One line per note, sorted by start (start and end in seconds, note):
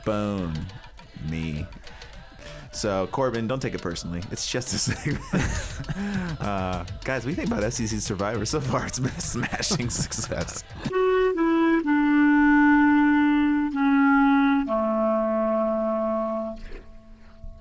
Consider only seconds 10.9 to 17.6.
10.90 11.34 F#4
11.34 11.81 E4
11.83 13.72 D4
13.72 14.66 C#4
14.66 16.56 A3